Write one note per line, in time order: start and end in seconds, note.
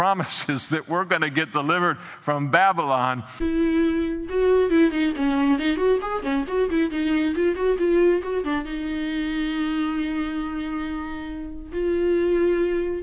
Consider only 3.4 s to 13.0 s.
3.40 4.28 E4
4.29 4.69 F#4
4.69 4.91 E4
4.91 5.13 D#4
5.15 5.58 C#4
5.58 5.76 D#4
5.76 5.98 F#4
6.01 6.22 G#4
6.22 6.44 C#4
6.47 6.69 F#4
6.70 6.90 E4
6.90 7.34 D#4
7.35 7.55 F4
7.55 7.77 F#4
7.78 8.22 F4
8.23 8.44 F#4
8.44 8.65 D4
8.65 11.72 D#4
11.72 13.02 F4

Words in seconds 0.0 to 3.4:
promises that we're going to get delivered from Babylon,